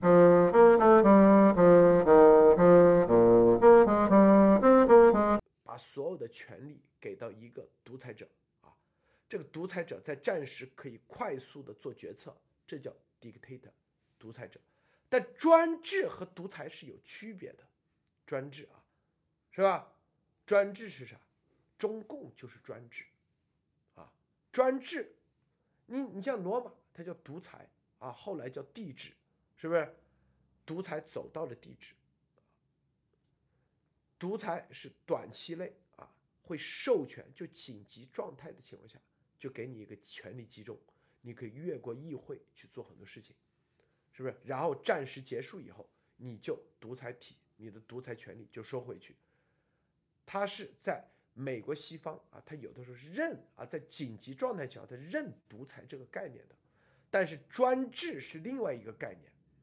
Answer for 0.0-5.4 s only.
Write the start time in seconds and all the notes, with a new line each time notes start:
0.02 F3
0.52 A#3
0.79 A3
1.02 G3
1.55 F3
2.05 D#3
2.56 F3
3.06 A#2
3.60 A#3
3.85 G#3
4.09 G3
4.61 C4
4.87 A#3
5.12 G#3